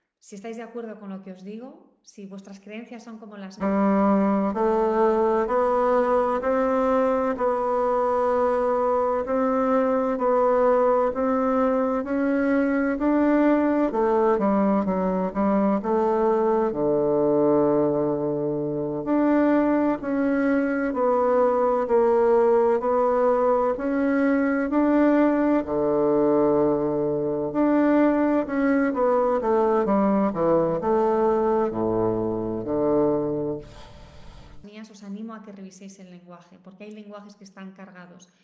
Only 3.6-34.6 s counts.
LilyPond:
\new Staff \with { instrumentName = "bassoon" } { \time 4/4 \tempo 4 = 64 g4 a4 b4 c'4 | b2 c'4 b4 | c'4 cis'4 d'4 a8 g8 | fis8 g8 a4 d2~ |
d8 d'4 cis'4 b4 ais8~ | ais8 b4 cis'4 d'4 d8~ | d4. d'4 cis'8 b8 a8 | g8 e8 a4 a,4 d4 | }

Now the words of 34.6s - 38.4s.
mías, os animo a que reviséis el lenguaje, porque hay lenguajes que están cargados.